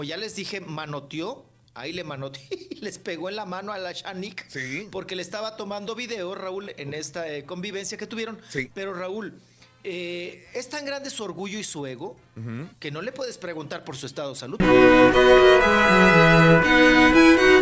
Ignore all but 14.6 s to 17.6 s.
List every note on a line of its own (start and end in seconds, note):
14.60 15.11 B2
14.60 15.10 D#4
14.60 15.14 F#4
14.60 15.11 B4
15.11 15.36 B3
15.11 15.60 F#4
15.11 17.62 B4
15.11 15.60 D#5
15.39 15.63 A#3
15.60 15.88 G#3
15.60 16.60 G#4
15.60 16.60 E5
15.88 16.12 F#3
16.12 16.62 E3
16.62 17.12 B3
16.62 17.13 D#4
16.62 17.13 F#5
17.13 17.37 E4
17.13 17.37 G#5
17.37 17.62 D#4
17.37 17.62 F#4
17.37 17.62 F#5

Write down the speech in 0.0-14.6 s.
ya les dije, manoteó, ahí le manoteó, y les pegó en la mano a la Shanik, porque le estaba tomando video, Raúl, en esta eh, convivencia que tuvieron. Pero Raúl, eh, es tan grande su orgullo y su ego que no le puedes preguntar por su estado de salud